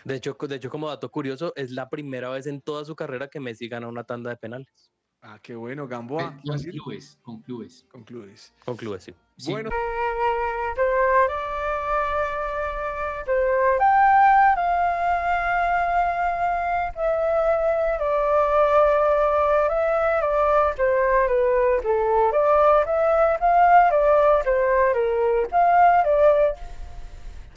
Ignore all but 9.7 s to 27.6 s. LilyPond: \new Staff \with { instrumentName = "flute" } { \time 4/4 \tempo 4 = 114 ais'2 c''4 d''4~ | d''2~ d''8. c''4 g''16~ | g''4~ g''16 f''2~ f''8.~ | f''4.~ f''16 e''2 d''16~ |
d''2. e''4 | d''4 c''4 b'4 a'4 | d''4 e''4 f''4 d''4 | c''4 ais'4 f''4 d''4 | }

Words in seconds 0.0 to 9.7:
De hecho, de hecho, como dato curioso, es la primera vez en toda su carrera que Messi gana una tanda de penales. Ah, qué bueno, Gamboa. con Fácil. clubes, con clubes. Concluyes. Concluye, sí. Sí, bueno,